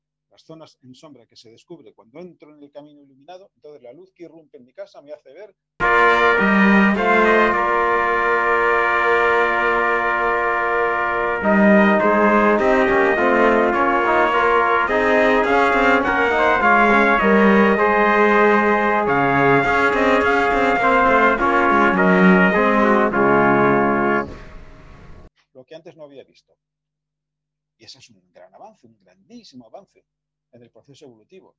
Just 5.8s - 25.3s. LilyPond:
<<
  \new Staff \with { instrumentName = "trumpet" } { \time 4/4 \tempo 4 = 104 d''4 dis''4 f''8 dis''8 d''4~ | d''1~ | d''4.~ d''16 dis''4 c''4 dis''16~ | dis''4.~ dis''16 cis''2 dis''16~ |
dis''8. f''4 fis''4 f''4 dis''16~ | dis''2. f''4~ | f''8 dis''8 f''2 cis''4 | dis''2 cis''2 | }
  \new Staff \with { instrumentName = "trumpet" } { \time 4/4 ais'2 c''4 ais'4~ | ais'1~ | ais'2~ ais'8. gis'4 g'16~ | g'8. f'2 ais'4 gis'16~ |
gis'4.~ gis'16 ais'8 c''8 cis''4~ cis''16~ | cis''8. c''2~ c''16 cis''4 | gis'2 c''4 f'4 | ais'4 gis'8 fis'8 f'2 | }
  \new Staff \with { instrumentName = "trombone" } { \time 4/4 f'4 g'4 f'2~ | f'1~ | f'4.~ f'16 dis'2~ dis'16~ | dis'16 cis'8 c'4 cis'8 dis'8 f'4 dis'16~ |
dis'8. cis'4. dis'8 f'8 cis'8 ais'16~ | ais'8. gis'2.~ gis'16 | cis'2 c'4 cis'4~ | cis'4 c'4 gis2 | }
  \new Staff \with { instrumentName = "cello" } { \time 4/4 ais4 g4 a4 ais4~ | ais1~ | ais4.~ ais16 g4 gis4 c'16~ | c'16 ais8 a4 ais2 c'16~ |
c'8. cis'8 c'8 ais4 gis4 g16~ | g8. gis2~ gis16 cis4 | cis'8 c'8 cis'8 c'8 ais8 a8 ais8 gis8 | fis4 gis4 cis2 | }
>>